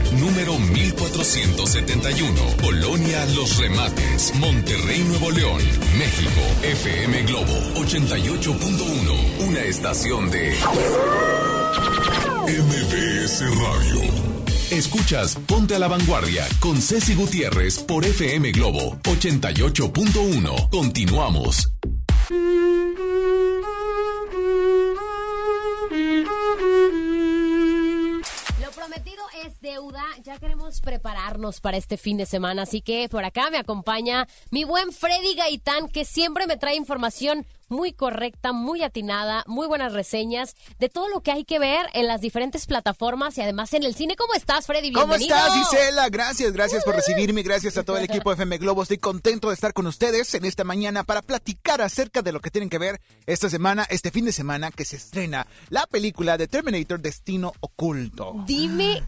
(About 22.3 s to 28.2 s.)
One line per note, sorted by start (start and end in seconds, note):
22.30 22.96 F4
22.96 23.62 F#4
23.62 24.28 G#4
24.32 24.95 F#4
24.95 25.90 G#4
25.90 26.23 D#4
26.26 26.59 G#4
26.59 26.90 F#4
26.90 28.22 E4